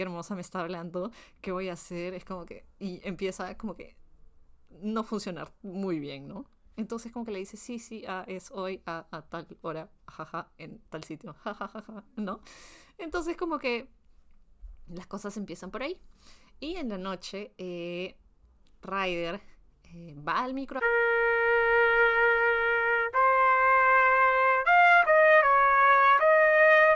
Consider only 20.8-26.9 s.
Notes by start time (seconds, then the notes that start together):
20.81 A#4
23.13 C5
24.65 F5
25.06 D#5
25.42 C#5
26.19 D#5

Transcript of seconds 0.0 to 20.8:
hermosa me está hablando, ¿qué voy a hacer? Es como que, y empieza como que no funcionar muy bien, ¿no? Entonces como que le dice, sí, sí, ah, es hoy a, tal hora, jaja, en tal sitio, jajaja, ¿no? Entonces como que las cosas empiezan por ahí. Y en la noche, eh, Ryder eh, va al micro